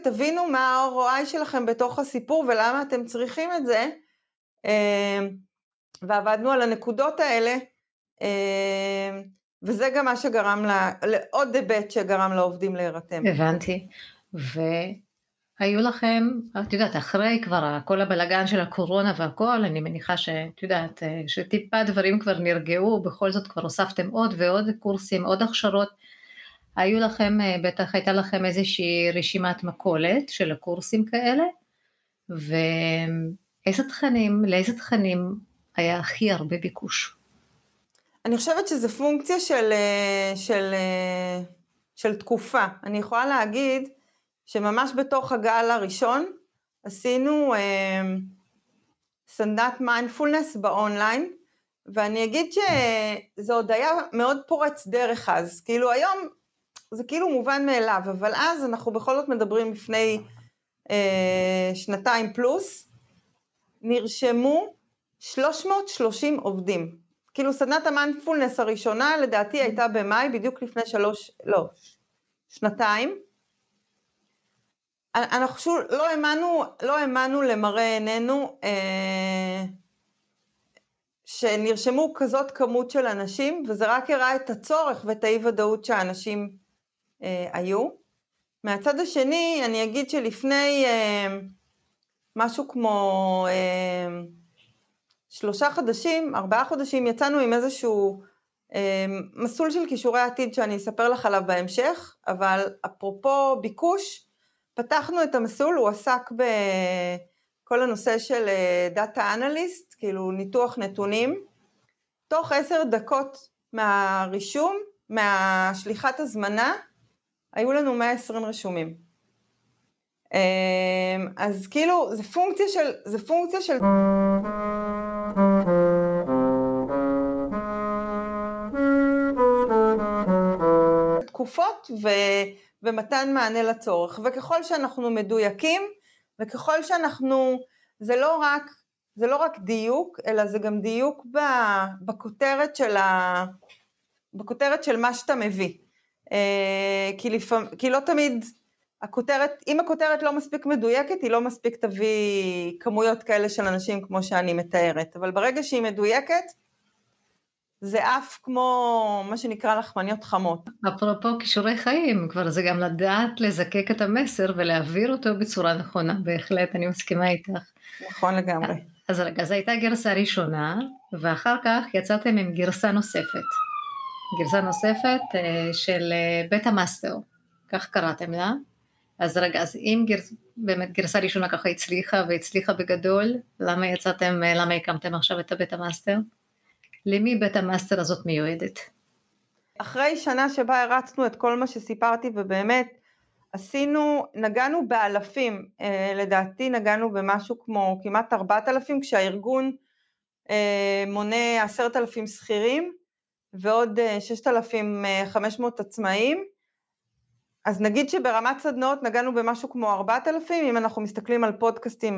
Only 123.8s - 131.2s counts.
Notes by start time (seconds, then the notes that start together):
123.80 G3
124.41 G#3
125.35 G3
125.64 F3
126.24 C3
126.87 C#3
127.50 G#3
128.71 C#4
129.36 B3
129.68 A3
129.96 G#3
130.25 F#3
130.58 E3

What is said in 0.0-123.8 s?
תבינו מה ה-ROI שלכם בתוך הסיפור ולמה אתם צריכים את זה, אה, ועבדנו על הנקודות האלה, אה, וזה גם מה שגרם לה, לעוד היבט שגרם לעובדים להירתם. הבנתי, והיו לכם, את יודעת, אחרי כבר כל הבלגן של הקורונה והכל, אני מניחה שאת יודעת, שטיפה דברים כבר נרגעו, בכל זאת כבר הוספתם עוד ועוד קורסים, עוד הכשרות. היו לכם, בטח הייתה לכם איזושהי רשימת מכולת של הקורסים כאלה, ואיזה תכנים, לאיזה תכנים היה הכי הרבה ביקוש? אני חושבת שזה פונקציה של, אה, של, אה, של תקופה. אני יכולה להגיד שממש בתוך הגל הראשון עשינו אה, סדנת מיינדפולנס באונליין, ואני אגיד שזה עוד היה מאוד פורץ דרך אז, כאילו היום זה כאילו מובן מאליו, אבל אז אנחנו בכל זאת מדברים לפני אה, שנתיים פלוס, נרשמו 330 עובדים. כאילו סדנת המיינדפולנס הראשונה לדעתי הייתה במאי, בדיוק לפני שלוש, לא, שנתיים. אנחנו שוב לא האמנו, לא האמנו למראה עינינו אה, שנרשמו כזאת כמות של אנשים, וזה רק הראה את הצורך ואת האי ודאות שהאנשים אה, היו. מהצד השני, אני אגיד שלפני אה, משהו כמו שלושה חודשים, ארבעה חודשים, יצאנו עם איזשהו מסלול של כישורי עתיד שאני אספר לך עליו בהמשך, אבל אפרופו ביקוש, פתחנו את המסלול, הוא עסק בכל הנושא של דאטה אה, אנליסט, כאילו ניתוח נתונים. תוך עשר דקות מהרישום, מהשליחת הזמנה, היו לנו 120 רשומים. אמ, אז כאילו זה פונקציה של, זה פונקציה של